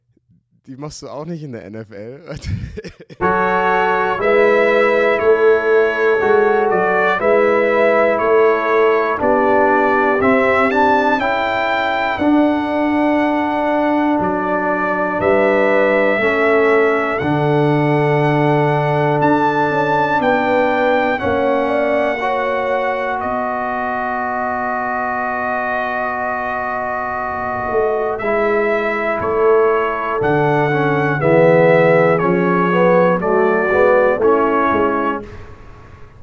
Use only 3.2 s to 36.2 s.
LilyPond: <<
  \new Staff \with { instrumentName = "trumpet" } { \time 4/4 \tempo 4 = 60 cis''4 e''4 cis''4. d''8 | e''4 cis''4 d''4 e''8 a''8 | g''4 fis''2 d''4 | e''2 fis''2 |
a''4 g''4 fis''2 | dis''1~ | dis''4 e''4 cis''4 fis''4 | e''4 cis''4 d''4 cis''4 | }
  \new Staff \with { instrumentName = "horn" } { \time 4/4 a'4 b'4 a'2 | b'4 a'4 g'2 | a'1 | b'4 a'2.~ |
a'4 b'4 cis''8 d''8 cis''4 | b'1~ | b'2 a'2 | gis'2 fis'4 e'4 | }
  \new Staff \with { instrumentName = "trombone" } { \time 4/4 fis'4 e'2 fis'4 | e'2 d'4 c'8 d'8 | e'4 d'2.~ | d'4 cis'4 d'2~ |
d'2 cis'4 fis'4~ | fis'1~ | fis'4 e'2 d'8 cis'8 | b4 cis'8 b8 a8 b8 cis'4 | }
  \new Staff \with { instrumentName = "tuba" } { \time 4/4 fis4 gis4 a4 gis8 fis8 | gis4 a4 b4 c'4 | cis'4 d'2 fis4 | g4 a4 d2 |
d'8 cis'8 b4 ais2 | b1~ | b8 a8 gis4 a4 d4 | e4 f4 fis8 gis8 a8 gis8 | }
>>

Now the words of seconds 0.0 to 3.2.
die machst du auch nicht in der NFL.